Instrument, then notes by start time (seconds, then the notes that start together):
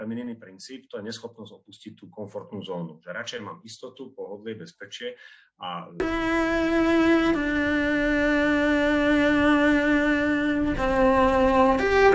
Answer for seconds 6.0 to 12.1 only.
cello
6.00 E4
7.34 D4
10.77 C4
11.79 G4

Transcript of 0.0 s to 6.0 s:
feminínny princíp, to je neschopnosť opustiť tú komfortnú zónu. Že radšej mám istotu, pohodlie, bezpečie a